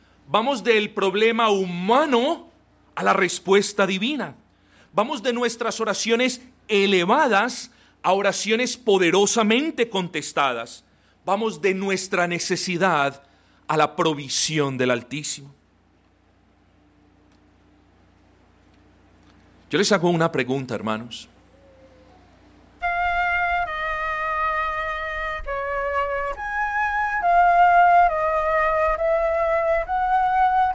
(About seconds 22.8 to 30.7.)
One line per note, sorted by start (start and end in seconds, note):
22.81 23.66 F5
23.66 25.42 D#5
25.46 26.34 C#5
26.35 27.22 G#5
27.22 28.08 F5
28.08 28.96 D#5
28.97 29.85 E5
29.85 30.74 F#5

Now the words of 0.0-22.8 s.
Vamos del problema humano a la respuesta divina. Vamos de nuestras oraciones elevadas a oraciones poderosamente contestadas, vamos de nuestra necesidad a la provisión del Altísimo. Yo les hago una pregunta, hermanos.